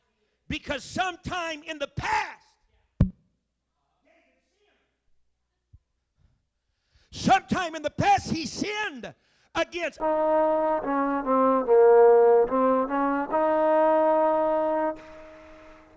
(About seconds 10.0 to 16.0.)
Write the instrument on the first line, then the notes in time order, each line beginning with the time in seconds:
trombone
10.00 D#4
10.83 C#4
11.24 C4
11.65 A#3
12.47 C4
12.87 C#4
13.31 D#4